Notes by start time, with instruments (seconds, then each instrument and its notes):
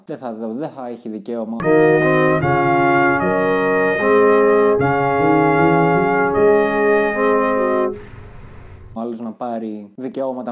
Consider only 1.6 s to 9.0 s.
1.60 tuba D#3, trombone A#3, horn F#4, trumpet D#5
2.01 trombone C4
2.39 tuba C#3, trombone C#4, horn F4, trumpet F5
3.19 tuba F#3, horn A#4, trumpet D#5
3.97 tuba G#3, trombone C4, horn G#4
4.78 tuba C#3, trombone C#4, trumpet F5
5.18 tuba D#3
5.57 tuba E3
5.94 tuba F#3
6.33 tuba G#3, trumpet D#5
7.14 trombone C4
7.56 horn F#4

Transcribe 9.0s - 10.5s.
ο άλλος να πάρει δικαιώματα